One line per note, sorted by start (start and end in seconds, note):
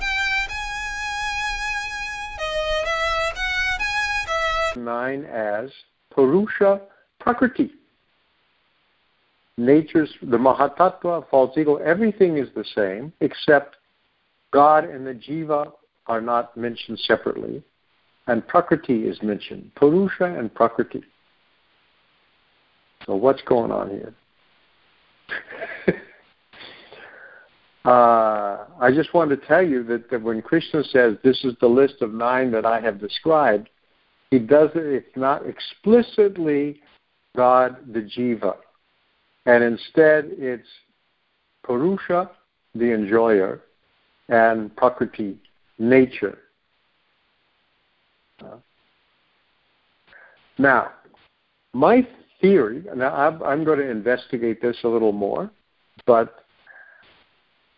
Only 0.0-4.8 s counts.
0.00 0.47 G5
0.49 2.38 G#5
2.38 2.85 D#5
2.85 3.32 E5
3.35 3.79 F#5
3.79 4.26 G#5
4.27 4.74 E5